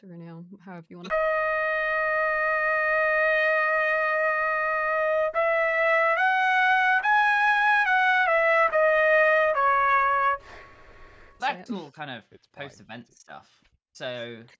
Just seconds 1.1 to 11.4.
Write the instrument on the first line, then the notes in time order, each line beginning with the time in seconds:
trumpet
1.10 D#5
5.34 E5
6.16 F#5
7.02 G#5
7.86 F#5
8.26 E5
8.71 D#5
9.54 C#5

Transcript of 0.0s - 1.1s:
Tirunale, however you want